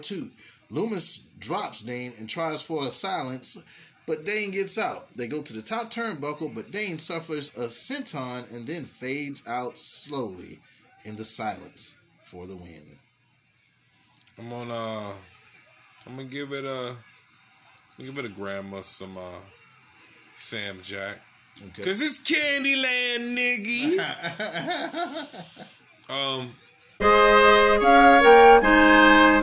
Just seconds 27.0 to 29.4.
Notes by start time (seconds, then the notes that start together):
27.00 G#3 G#4 C5 D#5
27.79 C#4 C#5 F5
28.20 A#3 A#4 G5
28.60 G#3 D#4 C5 G#5